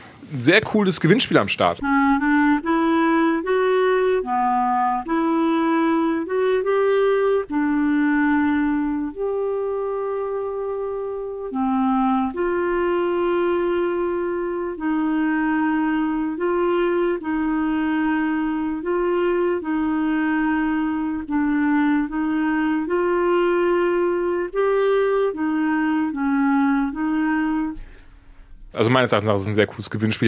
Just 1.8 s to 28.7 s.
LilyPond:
\new Staff \with { instrumentName = "clarinet" } { \time 4/4 \tempo 4 = 74 cis'8 d'8 e'4 fis'4 b4 | e'4. fis'8 g'4 d'4~ | d'4 g'2. | c'4 f'2. |
dis'2 f'4 dis'4~ | dis'4 f'4 dis'2 | d'4 dis'4 f'2 | g'4 dis'4 cis'4 dis'4 | }